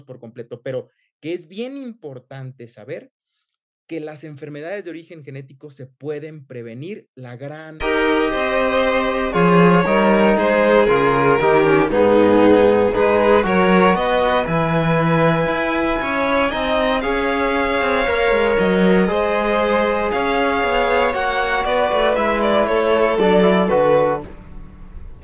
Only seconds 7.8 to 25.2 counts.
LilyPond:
<<
  \new Staff \with { instrumentName = "violin" } { \time 4/4 \tempo 4 = 117 dis''2. cis''4~ | cis''4 c''4 ais'2 | gis'2 b'4 cis''4 | dis''4 gis''2.~ |
gis''2 f''2~ | f''4 dis''2. | f''2 fis''4 d''4 | e''8 d''8 cis''4 d''4 b'4 | }
  \new Staff \with { instrumentName = "violin" } { \time 4/4 ais'4 c''2 gis'4 | ais'4 gis'2 g'4 | dis'2 gis'4 ais'4 | b'1 |
cis''4 dis''4 cis''2~ | cis''2 c''2 | cis''2. b'4~ | b'4 a'2. | }
  \new Staff \with { instrumentName = "trombone" } { \time 4/4 g'2. f'4 | dis'2 f'4 dis'8 cis'8 | b2 dis'4 fis'4~ | fis'4 e'2.~ |
e'4 dis'4 gis'2 | ais'2 gis'2~ | gis'2 fis'2 | e'2 d'8 e'8 fis'4 | }
  \new Staff \with { instrumentName = "cello" } { \time 4/4 dis'4 c'2 f4 | g4 gis4 cis4 dis4 | gis,2 gis4 fis4 | b4 e2 e'4 |
cis'4 c'4 cis'4. c'8 | ais8 gis8 fis4 gis2 | cis'4 b4 ais4 b8 a8 | gis4 a4 fis4 d4 | }
>>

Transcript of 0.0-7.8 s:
por completo, pero que es bien importante saber que las enfermedades de origen genético se pueden prevenir la gran